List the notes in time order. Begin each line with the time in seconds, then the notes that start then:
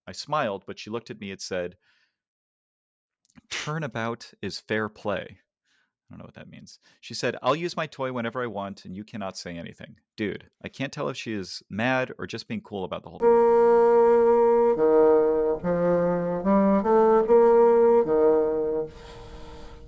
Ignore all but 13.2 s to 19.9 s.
13.20 A#3
14.76 D#3
15.63 F3
16.43 G3
16.82 A3
17.27 A#3
18.04 D#3